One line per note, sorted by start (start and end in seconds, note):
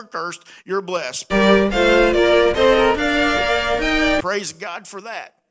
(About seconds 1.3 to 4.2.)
1.30 1.72 G3
1.30 1.70 G4
1.30 1.69 A#4
1.30 1.69 D5
1.71 2.14 A3
1.71 2.55 F4
1.71 2.13 C5
1.71 2.12 F5
2.12 2.55 A#3
2.12 2.54 A#4
2.12 2.54 D5
2.54 2.95 C4
2.54 2.96 A4
2.54 2.76 C5
2.54 2.95 D#5
2.78 2.97 A#4
2.95 3.36 D4
2.95 4.21 A#4
2.95 3.81 D5
2.95 3.80 F5
3.38 3.78 A#3
3.78 4.19 D#4
3.78 4.01 D#5
3.78 4.21 G5
4.01 4.21 D5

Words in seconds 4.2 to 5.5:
Praise God for that.